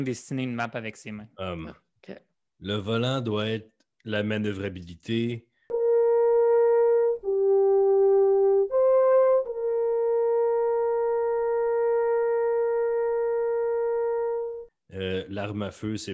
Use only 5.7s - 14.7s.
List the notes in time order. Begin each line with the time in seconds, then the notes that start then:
5.70 A#4
7.23 G4
8.70 C5
9.45 A#4